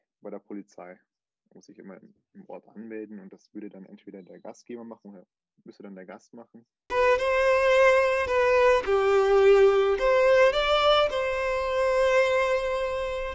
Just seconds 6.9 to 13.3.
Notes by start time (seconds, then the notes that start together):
6.90 B4
7.18 C5
8.27 B4
8.85 G4
9.98 C5
10.52 D5
11.10 C5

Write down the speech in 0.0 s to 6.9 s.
bei der Polizei. Da muss ich immer im Ort anmelden und das würde dann entweder der Gastgeber machen oder müsste dann der Gast machen